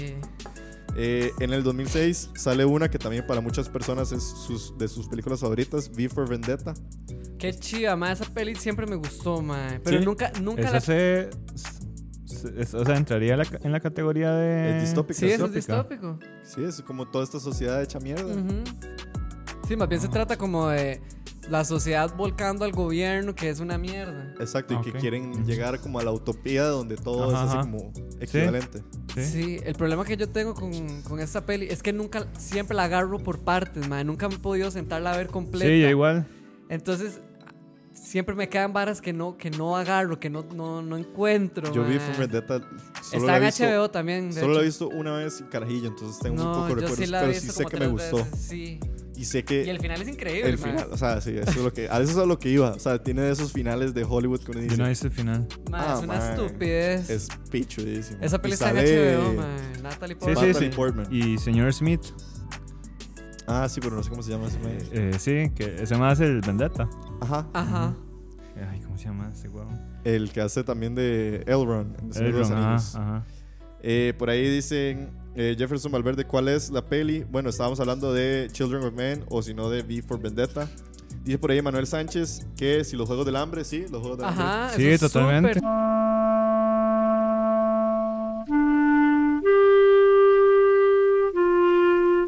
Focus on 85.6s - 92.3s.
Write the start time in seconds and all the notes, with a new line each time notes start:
85.60 A3
88.47 D4
89.42 G4
91.32 F4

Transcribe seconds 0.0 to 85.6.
Sí. Eh, en el 2006 sale una que también para muchas personas es sus, de sus películas favoritas, V for Vendetta. Qué chiva, mae. Esa peli siempre me gustó, mae. Pero ¿Sí? nunca, nunca Esa la... se, es- O sea, entraría en la, en la categoría de. Es distópica. Sí, eso es distópico. Sí, es como toda esta sociedad hecha mierda. Sí, más bien se trata como de la sociedad volcando al gobierno, que es una mierda. Exacto, y que quieren llegar como a la utopía donde todo Ajá, es así como equivalente. Sí. Sí, el problema que yo tengo con, con esta peli es que nunca, siempre la agarro por partes, man. Nunca me he podido sentarla a ver completa. Sí, igual. Entonces, siempre me quedan varas que no, que no agarro, que no, no, no encuentro. Yo vi man. For Vendetta solo Está en visto, HBO también. de Solo la he visto una vez y carajillo, entonces tengo no, un poco de yo recuerdos, sí pero sí sé que me gustó. veces, Sí. Y sé que Y el final es increíble, el man. final, o sea, sí, eso es lo que, a eso es a lo que iba. O sea, tiene de esos finales de Hollywood que uno Yo dice, no he visto el final. Man, Ah, es una man. estupidez. es pichudísimo. Esa peli está en HBO, man. Natalie Sí, Portman. sí, Natalie sí. Portman. Y señor Smith. Ah, sí, pero no sé cómo se llama ese man. eh, sí, que ese más el Vendetta. Ajá. Ajá. Ay, ¿cómo se llama ese huevo? El que hace también de Elrond en El Señor de los Elrond, Anillos. ajá, ajá. Eh, por ahí dicen eh, Jefferson Valverde, ¿cuál es la peli? Bueno, estábamos hablando de Children of Men o si no de V for Vendetta. Dice por ahí Manuel Sánchez que si los Juegos del Hambre, sí, los Juegos del Ajá, Sí, eso es totalmente.